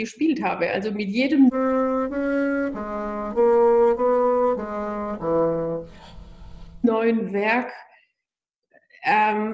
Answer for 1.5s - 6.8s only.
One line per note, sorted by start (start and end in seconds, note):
1.50 2.09 C4
2.09 2.71 C#4
2.74 3.34 G#3
3.34 3.96 A#3
3.96 4.56 B3
4.56 5.18 G#3
5.19 5.81 E3